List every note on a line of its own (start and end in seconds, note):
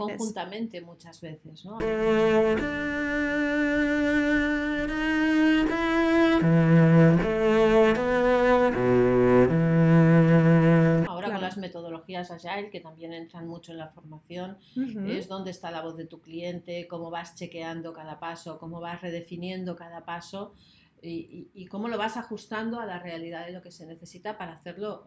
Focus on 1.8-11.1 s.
1.80 2.57 A3
2.59 4.88 D4
4.88 5.65 D#4
5.70 6.41 E4
6.41 7.18 E3
7.22 7.95 A3
7.95 8.72 B3
8.74 9.48 B2
9.48 11.02 E3